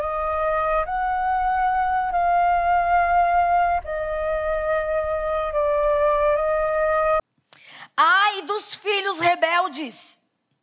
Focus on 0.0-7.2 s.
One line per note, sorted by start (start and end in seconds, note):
0.00 0.85 D#5
0.85 2.11 F#5
2.11 3.80 F5
3.84 5.53 D#5
5.53 6.36 D5
6.36 7.20 D#5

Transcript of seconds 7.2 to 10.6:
Ai dos filhos rebeldes.